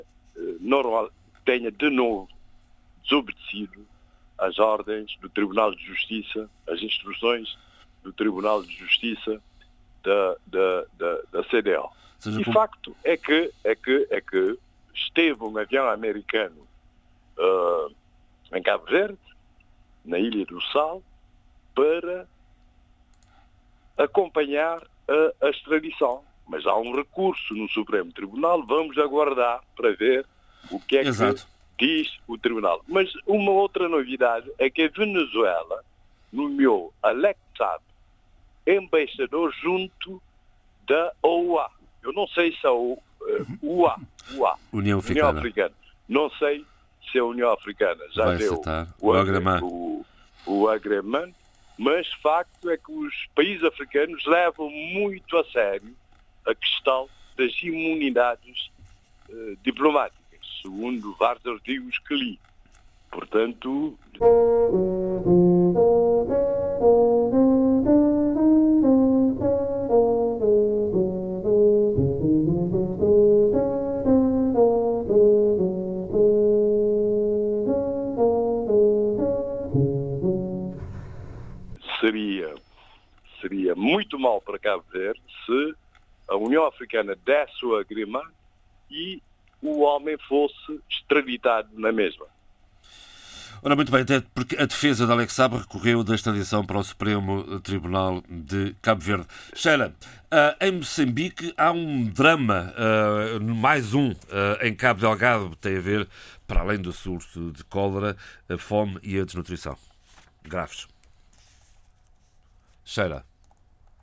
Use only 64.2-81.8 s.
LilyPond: \new Staff \with { instrumentName = "tuba" } { \time 4/4 \tempo 4 = 116 ais4 fis4 f4 ais4 | cis'4 ais4 c'4 d'4 | dis'4 c'4 cis'4 ais4 | gis4 fis4 gis4 cis8 dis8 |
f8 fis8 gis4 cis'4 c'4 | ais4 gis4 fis4 gis4~ | gis2 cis'4 ais4 | gis4 cis'4 cis4 fis4 | }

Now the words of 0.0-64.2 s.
eh, normal, tenha de novo desobedecido às ordens do Tribunal de Justiça, às instruções do Tribunal de Justiça da, da, da, da CDL. e como... facto é que, é, que, é que esteve um avião americano uh, em Cabo Verde, na Ilha do Sal, para acompanhar a, a extradição. Mas há um recurso no Supremo Tribunal, vamos aguardar para ver o que é Exato. que diz o Tribunal. Mas uma outra novidade é que a Venezuela nomeou Alex Saab embaixador junto da OUA. Eu não sei se é o uh, UA, UA, União Africana. União Africana. Não sei se a União Africana já Vai deu o, o, o, o agreement, mas facto é que os países africanos levam muito a sério a questão das imunidades uh, diplomáticas, segundo vários artigos que li. Portanto,